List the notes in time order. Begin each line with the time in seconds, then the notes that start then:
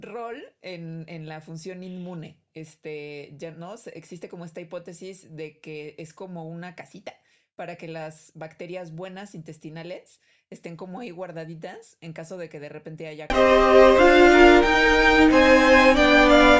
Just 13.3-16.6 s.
13.30 C4 G4 C5 D#5
13.97 D4 F4 F5
14.32 A#4
14.62 D#4 G5
15.30 C4 C5 G#5
15.94 B3 D4 D5 G5
16.29 F5